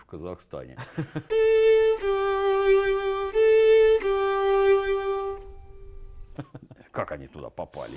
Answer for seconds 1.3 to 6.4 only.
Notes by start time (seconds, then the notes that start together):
1.30 A4
2.00 G4
3.33 A4
4.02 G4